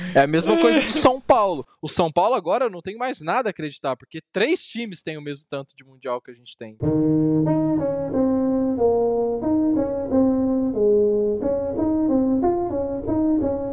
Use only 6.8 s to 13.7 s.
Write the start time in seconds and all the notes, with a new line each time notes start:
6.82 D#3
7.45 D#4
7.79 C#4
8.13 C4
8.77 A#3
9.41 D#4
9.76 C#4
10.10 C4
10.74 G#3
11.41 C#4
11.77 D#4
12.08 C4
12.42 F4
12.70 C#4
13.07 D#4
13.41 C#4